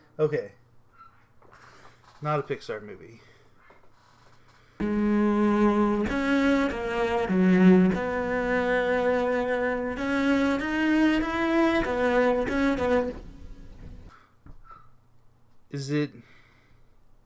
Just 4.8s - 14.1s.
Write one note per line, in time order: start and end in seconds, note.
4.80 6.05 G#3
6.09 6.70 C#4
6.70 7.28 A#3
7.28 7.91 F#3
7.94 9.97 B3
9.97 10.60 C#4
10.60 11.21 D#4
11.21 11.84 E4
11.85 12.47 B3
12.48 12.77 C#4
12.77 13.09 B3